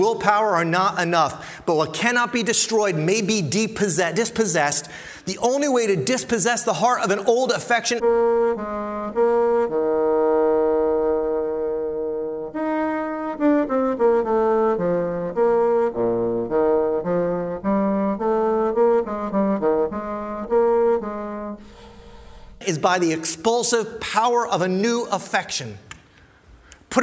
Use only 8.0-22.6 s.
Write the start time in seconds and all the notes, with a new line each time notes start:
8.00 A#3
8.55 G#3
9.14 A#3
9.68 D#3
12.53 D#4
13.38 D4
13.68 C4
13.98 A#3
14.23 A3
14.77 F3
15.34 A#3
15.93 A#2
16.49 D#3
17.03 F3
17.63 G3
18.18 A3
18.74 A#3
19.05 G#3
19.31 G3
19.59 D#3
19.90 G#3
20.48 A#3
21.00 G#3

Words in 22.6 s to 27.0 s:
is by the expulsive power of a new affection. Put